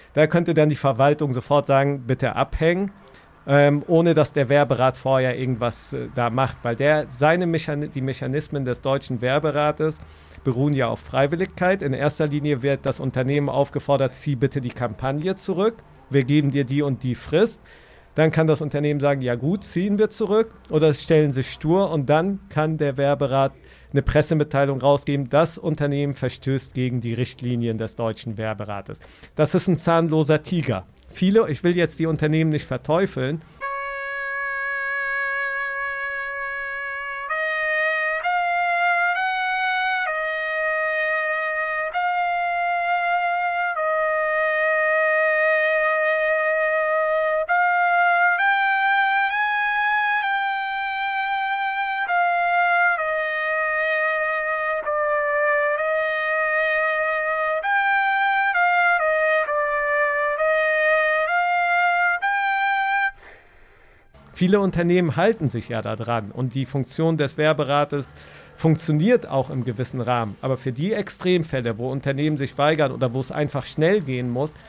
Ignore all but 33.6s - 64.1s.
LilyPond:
\new Staff \with { instrumentName = "trumpet" } { \time 4/4 \tempo 4 = 65 cis''1 | dis''4 f''4 fis''4 dis''4~ | dis''4 f''2 dis''4~ | dis''2. f''4 |
g''4 gis''4 g''2 | f''4 dis''2 d''4 | dis''2 g''4 f''8 dis''8 | d''4 dis''4 f''4 g''4 | }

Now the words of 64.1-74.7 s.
viele Unternehmen halten sich ja daran und die Funktion des Werberates funktioniert auch im gewissen Rahmen. Aber für die Extremfälle, wo Unternehmen sich weigern oder wo es einfach schnell gehen muss,